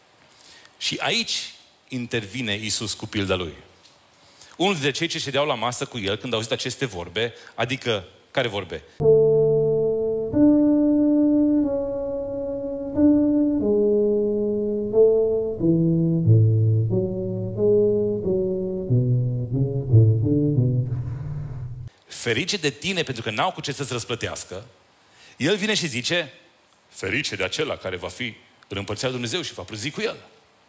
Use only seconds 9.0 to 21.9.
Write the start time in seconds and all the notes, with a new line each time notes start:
9.00 A3
10.32 D4
11.63 C#4
12.95 D4
13.60 G#3
14.92 A3
15.59 E3
16.24 A2
16.90 F#3
17.56 G#3
18.23 F#3
18.89 B2
19.53 C#3
19.91 A2
20.22 D3
20.55 B2